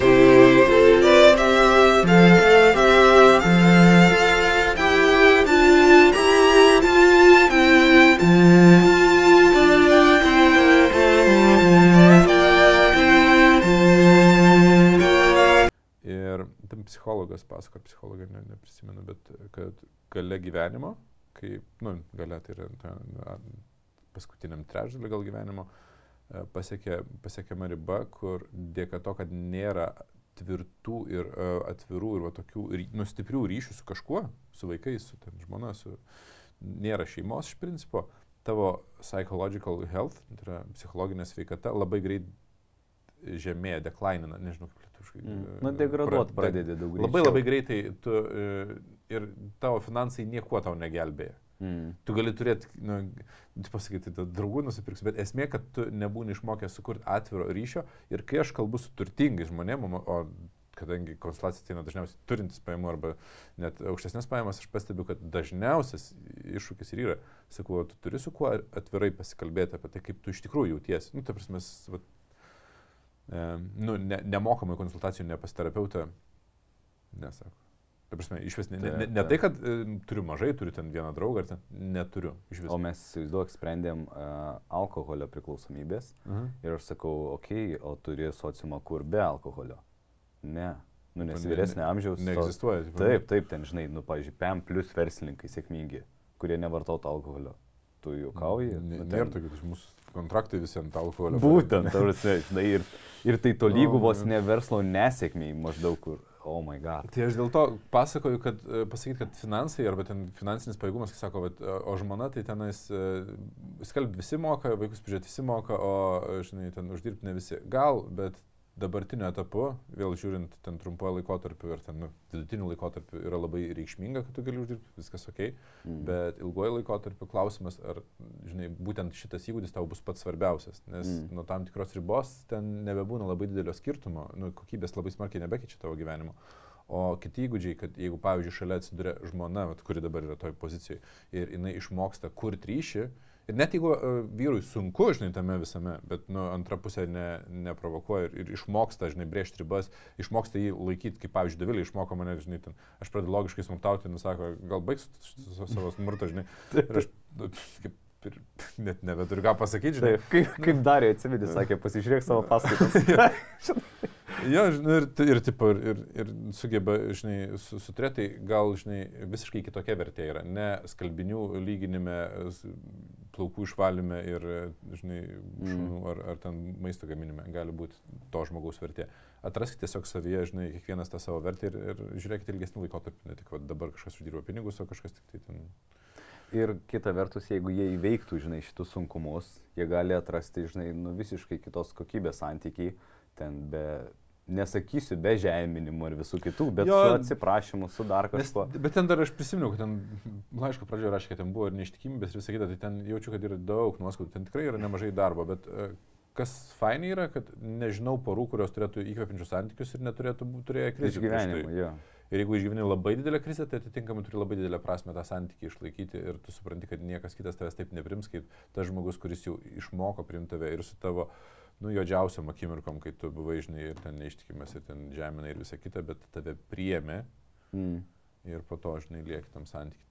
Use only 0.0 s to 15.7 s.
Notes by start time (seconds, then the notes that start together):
0.00 C3 E4 G4 C5
0.65 F4 A4
0.71 C4
1.01 B4 D5
1.36 G4 C5 E5
2.03 F3 A4 F5
2.40 A3
2.73 C4 G4 E5
3.39 F3 A4 F5
4.10 F4
4.76 E4 G4 G5
5.44 D4 F4 A5
6.12 E4 G4 A#5
6.81 F4 A5
7.48 C4 E4 G5
8.16 F3 F4 A5
8.84 F4
9.53 D4 D5
9.89 G5
10.21 C4 E4 C5
10.55 A#3
10.92 A3 F4 A5
11.26 G3
11.61 F3
11.93 D5
12.09 E5
12.24 A#3 D5 G5
12.94 C4 E4 C5
13.61 F3 F4 A5
14.98 A#3 C#5 G5
15.35 F5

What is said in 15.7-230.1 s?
Ir tam psichologas pasako, psichologą ne, neprisimenu, bet kad gale gyvenimo, kai, nu, gale tai yra ta, paskutiniam trečdaliu gal gyvenimo, e, pasiekė, pasiekiama riba, kur dėka to, kad nėra tvirtų ir uh, atvirų ir va, tokių ry, nu, stiprių ryšių su kažkuo, su vaikais, su ten žmona, su, nėra šeimos iš principo, tavo psychological health, tai yra psichologinė sveikata, labai greit žemėja, deklainina, nežinau kaip lietuviškai. Mm. e, Nu, degraduot pra- pradedi daug greičiau. Labai labai greitai tu e, ir tavo finansai niekuo tau negelbėja. Mm. Tu gali turėti, nu, pasakyti, draugų nusipirksi, bet esmė, kad tu nebūni išmokęs sukurti atviro ryšio ir kai aš kalbu su turtingais žmonėmis, o kadangi konsultacija ateina dažniausiai turintis pajamų arba net aukštesnės pajamas, aš pastebiu, kad dažniausias iššūkis ir yra, sakau, tu turi su kuo atvirai pasikalbėti apie tai, kaip tu iš tikrųjų jautiesi. Nu, ta prasme, vat, nu, ne, nemokamai konsultacijų ne pas terapeutą nesako. Ta prasme, iš vis ne, ne, ne, ne tai, kad e, turiu mažai, turiu ten vieną draugą, ar ten neturiu. O mes, įsivaizduok, sprendėm uh, alkoholio priklausomybės Mhm. ir aš sakau, okei, okay, o turi sociumą kur be alkoholio? Ne. Nu, nes Ne- vyresnė amžiaus. to- Neegzistuoja. tipo, Taip, taip, ten, žinai, nu, pavyzdžiui, PM plus verslininkai sėkmingi, kurie nevartotų alkoholio. Tu juokauji? Nu, Nėra ten- tokių, tai mūsų kontraktai visi ant alkoholio. Būtent, ta prasme, žinai, ir, ir tai tolygų Nu, vos jo. ne verslo nesėkmiai maždaug kur. Oh my god. Tai aš dėl to pasakoju, kad e, pasakyti, kad finansai arba ten finansinis pajėgumas, kai sako, e, o žmona tai tenais e, skalbti visi moka, vaikus prižiūrėti visi moka, o, žinai, ten uždirbti ne visi. Gal, bet dabartiniu etapu, vėl žiūrint ten trumpuoju laikotarpiu ir ten nu, vidutiniu laikotarpiu yra labai reikšminga, kad tu gali uždirbti, viskas ok, Mm. bet ilguoju laikotarpiu klausimas, ar, žinai, būtent šitas įgūdis tau bus pats svarbiausias, nes Mm. nuo tam tikros ribos ten nebebūna labai didelio skirtumo, nu, kokybės labai smarkiai nebekeičia tavo gyvenimo. O kiti įgūdžiai, kad jeigu, pavyzdžiui, šalia atsiduria žmona, vat, kuri dabar yra toj pozicijoje, ir jinai išmoksta kurti ryšį, ir net jeigu uh, vyrui sunku, žinai, tame visame, bet nu, antra pusė ne, neprovokuoja ir, ir išmoksta, žinai, brėžti ribas, išmoksta jį laikyti, kaip, pavyzdžiui, Davilė išmoko mane, žinai, ten, aš pradedu logiškai smurtauti, nusako, gal baigs su- su- su savo smurtą, žinai. Ir aš, nu, kaip, ir net nebeturiu ką pasakyti, žinai. Taip, kaip, kaip darė, atsimeni, sakė, pasižiūrėk savo paskaitas. Jo, žinai, ir, ir, tipo, ir, ir, ir sugeba, žinai, su, suturėti, gal, žinai, visiškai kitokia vertė yra. Ne skalbinių lyginime, plaukų išvalyme ir, žinai, šunų ar, ar ten maisto gaminime gali būti to žmogaus vertė. Atraskite tiesiog savyje, žinai, kiekvienas tą savo vertę ir, ir žiūrėkite ilgesnį laikotarpį, ne tik va, dabar kažkas uždirba pinigus, o kažkas tik tai ten. Ir kita vertus, jeigu jie įveiktų, žinai, šitus sunkumus, jie gali atrasti, žinai, nu visiškai kitos kokybės santykiai, ten be, nesakysiu, be žeminimų ir visų kitų, bet Jo. su atsiprašymu, su dar Nes, kažkuo. bet ten dar aš prisimenu, kad ten laiško pradžioje rašė, kad ten buvo ir neištikimybės ir visą kitą, tai ten jaučiu, kad yra daug nuoskaudų, ten tikrai yra nemažai darbo, bet e, kas fainai yra, kad nežinau porų, kurios turėtų įkvepiančius santykius ir neturėtų būti turėję krizių. prieš Išgyvenimų, tai. jo. Ir jeigu išgyveni labai didelę krizę, tai atitinkamai turi labai didelę prasme tą santykį išlaikyti ir tu supranti, kad niekas kitas tavęs taip neprims, kaip tas žmogus, kuris jau išmoko priimti tave ir su tavo, nu, juodžiausiam akimirkom, kai tu buvai, žinai, ir ten neištikimas, ir ten žemina ir visa kita, bet tave priėmė Mm. ir po to, žinai, lieki tam santykiai.